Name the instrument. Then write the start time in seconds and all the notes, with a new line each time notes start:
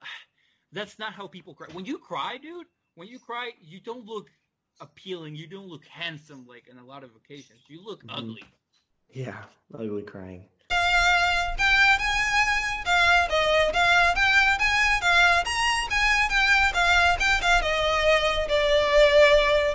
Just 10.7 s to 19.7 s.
violin
10.70 F5
11.58 G5
11.98 G#5
12.85 F5
13.29 D#5
13.73 F5
14.15 G5
14.58 G#5
15.01 F5
15.45 A#5
15.90 G#5
16.29 G5
16.74 F5
17.19 G5
17.41 F5
17.61 D#5
18.48 D5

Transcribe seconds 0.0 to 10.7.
that's not how people cry. When you cry, dude, when you cry, you don't look appealing. You don't look handsome like in a lot of occasions. You look Mhm. ugly. Yeah, ugly crying.